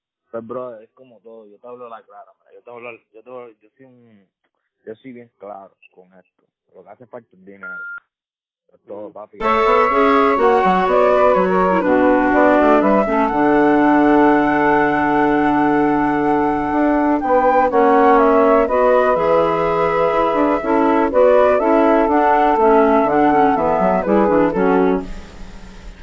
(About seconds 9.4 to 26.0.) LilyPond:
<<
  \new Staff \with { instrumentName = "flute" } { \time 4/4 \tempo 4 = 123 e''2 fis''4 d''4 | cis''4 b'4 d''4 e''4 | fis''1~ | fis''1 |
g''4 fis''4 e''4 dis''4 | e''1 | d''4 e''4 fis''4 e''4 | fis''4 e''4 b'4 a'4 | }
  \new Staff \with { instrumentName = "saxophone" } { \time 4/4 cis''2.~ cis''8 b'8~ | b'16 ais'8. fis'2 b'8 a'8~ | a'1~ | a'1 |
b'4 cis''2 b'4~ | b'2. a'4 | b'4 a'2.~ | a'2 gis'4 fis'4 | }
  \new Staff \with { instrumentName = "clarinet" } { \time 4/4 a'4 gis'4 fis'2~ | fis'8. e'16 d'2~ d'8 cis'8 | d'1~ | d'1~ |
d'4 cis'2 fis'4 | gis'2. e'4 | fis'4 e'4 d'4 cis'4 | d'8 cis'8 b4 e'8 d'8 cis'4 | }
  \new Staff \with { instrumentName = "bassoon" } { \time 4/4 a8 b8 cis'4 ais8 fis8 b4 | fis4 b,4 b8 a8 g8 a8 | d1~ | d2. d'4 |
b4 ais2 b4 | e2 e'8 d'8 cis'4 | b4 cis'4 d'4 a4 | d4 e8 fis8 g8 e8 fis4 | }
>>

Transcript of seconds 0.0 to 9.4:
Pues, bro, es como todo. Yo te hablo la clara, mira. Yo te hablo, yo te, yo soy un, yo soy bien claro con esto. Lo que hace falta es dinero. Es todo, papi.